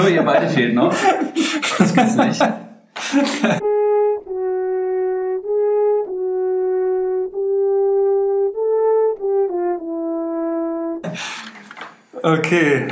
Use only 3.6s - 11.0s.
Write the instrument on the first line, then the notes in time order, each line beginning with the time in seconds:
horn
3.60 G#4
4.26 F#4
5.43 G#4
6.07 F#4
7.32 G4
8.53 A4
9.19 G4
9.48 F4
9.78 E4